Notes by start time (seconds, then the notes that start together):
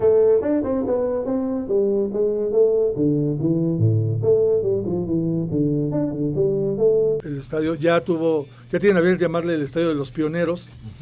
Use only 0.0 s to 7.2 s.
0.00 A3
0.41 D4
0.63 C4
0.86 B3
1.25 C4
1.67 G3
2.12 G#3
2.51 A3
2.96 D3
3.40 E3
3.78 A2
4.22 A3
4.62 G3
4.85 F3
5.06 E3
5.50 D3
5.91 D4
6.11 D3
6.35 G3
6.77 A3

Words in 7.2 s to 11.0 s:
El estadio ya tuvo, ya tienen a bien llamarle el estadio de los pioneros.